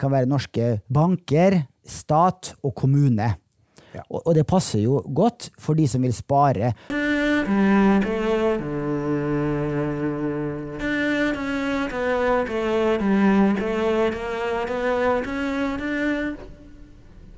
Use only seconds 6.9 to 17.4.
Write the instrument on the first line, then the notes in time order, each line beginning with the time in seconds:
cello
6.90 D4
7.46 G3
8.03 A3
8.59 D3
10.79 D4
11.34 C#4
11.91 B3
12.48 A3
13.00 G3
13.59 A3
14.12 A#3
14.67 B3
15.25 C#4
15.78 D4